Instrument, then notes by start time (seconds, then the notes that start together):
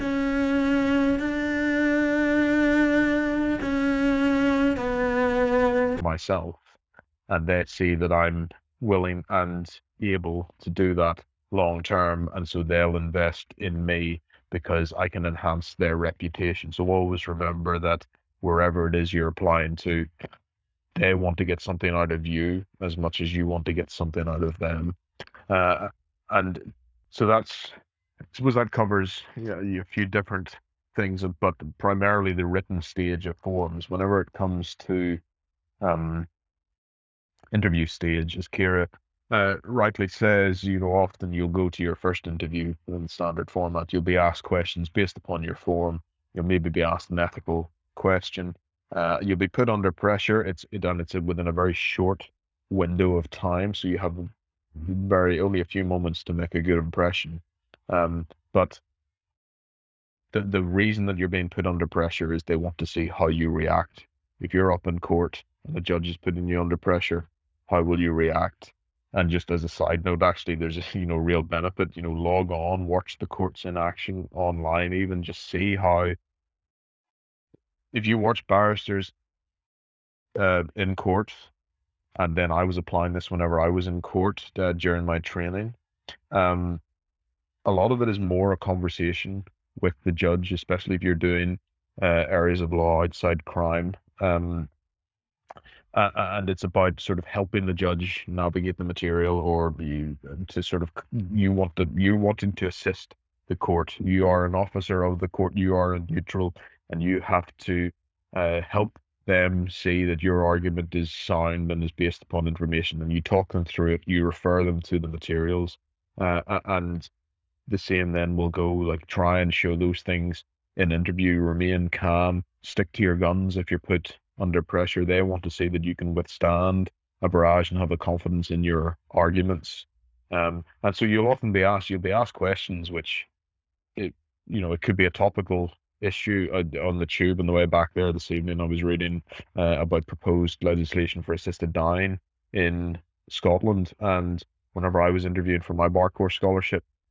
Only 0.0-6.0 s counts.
cello
0.00 C#4
1.19 D4
3.61 C#4
4.76 B3